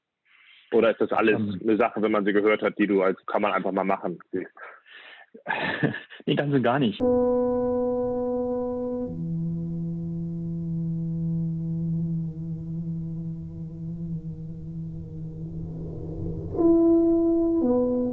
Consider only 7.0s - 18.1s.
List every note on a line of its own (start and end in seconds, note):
7.00 9.06 B3
9.06 16.56 E3
16.57 17.61 E4
17.61 18.13 B3